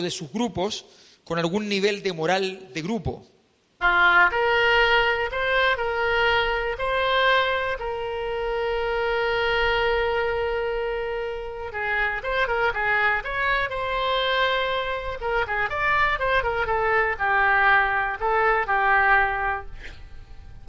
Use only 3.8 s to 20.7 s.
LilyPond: \new Staff \with { instrumentName = "oboe" } { \time 4/4 \tempo 4 = 121 f'4 ais'2 c''4 | ais'2 c''2 | ais'1~ | ais'1 |
gis'4 c''8 ais'8 gis'4 cis''4 | c''2. ais'8 gis'8 | d''4 c''8 ais'8 a'4 g'4~ | g'4 a'4 g'2 | }